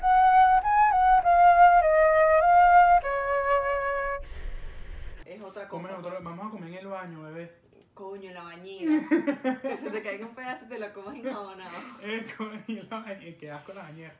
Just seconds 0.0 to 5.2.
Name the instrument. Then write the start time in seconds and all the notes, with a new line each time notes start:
flute
0.00 F#5
0.62 G#5
0.91 F#5
1.23 F5
1.81 D#5
2.41 F5
3.02 C#5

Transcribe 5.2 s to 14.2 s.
es otra cosa. otro- pues. Vamos a comer en el baño, bebé. Coño, en la bañera. que se te caiga un pedazo y te lo comas enjabonado. Eh, en la bañera. Qué asco la bañera.